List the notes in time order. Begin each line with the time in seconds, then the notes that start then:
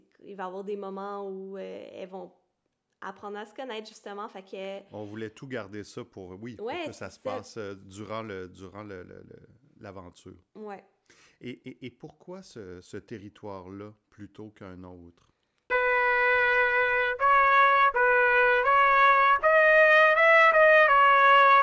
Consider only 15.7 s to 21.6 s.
15.70 B4
17.19 C#5
17.94 B4
18.64 C#5
19.42 D#5
20.15 E5
20.52 D#5
20.88 C#5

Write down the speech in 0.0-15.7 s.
il va y avoir des moments où euh, elles vont apprendre à se connaître, justement. Fait que... On voulait tout garder ça pour, oui, pour que ça se passe euh, durant, le, durant le, l'aventure. Ouais. Et, et, et pourquoi ce, ce territoire-là plutôt qu'un autre?